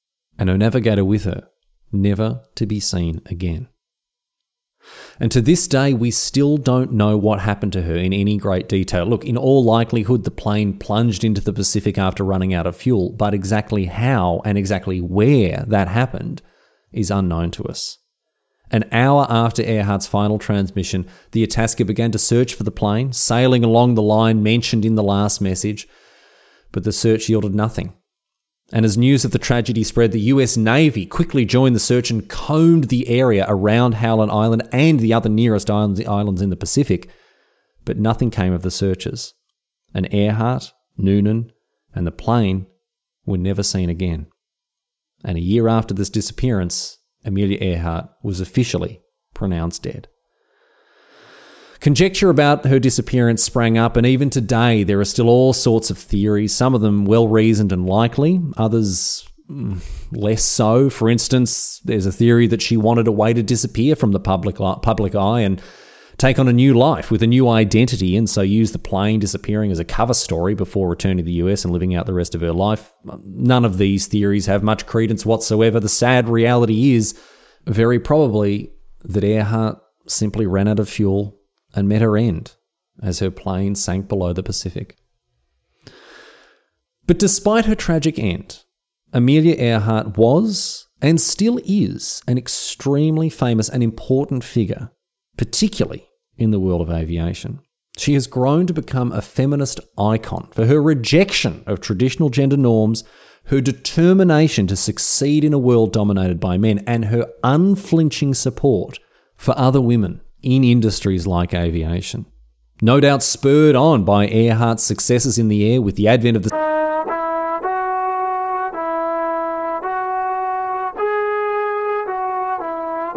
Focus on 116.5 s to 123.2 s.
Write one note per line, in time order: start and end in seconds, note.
116.51 117.06 D#4
117.08 117.62 E4
117.62 118.73 F#4
118.73 119.82 E4
119.82 120.93 F#4
120.97 122.07 G#4
122.07 122.60 F#4
122.60 123.15 E4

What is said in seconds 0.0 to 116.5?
and her navigator with her, never to be seen again. And to this day, we still don't know what happened to her in any great detail. Look, in all likelihood, the plane plunged into the Pacific after running out of fuel, but exactly how and exactly where that happened is unknown to us. An hour after Earhart's final transmission, the Itasca began to search for the plane, sailing along the line mentioned in the last message, but the search yielded nothing. And as news of the tragedy spread, the US Navy quickly joined the search and combed the area around Howland Island and the other nearest islands in the Pacific. But nothing came of the searches. And Earhart, Noonan, and the plane were never seen again. And a year after this disappearance, Amelia Earhart was officially pronounced dead. Conjecture about her disappearance sprang up, and even today there are still all sorts of theories, some of them well reasoned and likely, others mm, less so. For instance, there's a theory that she wanted a way to disappear from the public, public eye and take on a new life with a new identity, and so use the plane disappearing as a cover story before returning to the US and living out the rest of her life. None of these theories have much credence whatsoever. The sad reality is, very probably, that Earhart simply ran out of fuel and met her end as her plane sank below the Pacific. But despite her tragic end, Amelia Earhart was and still is an extremely famous and important figure, particularly in the world of aviation. She has grown to become a feminist icon for her rejection of traditional gender norms, her determination to succeed in a world dominated by men, and her unflinching support for other women in industries like aviation. No doubt spurred on by Earhart's successes in the air with the advent of the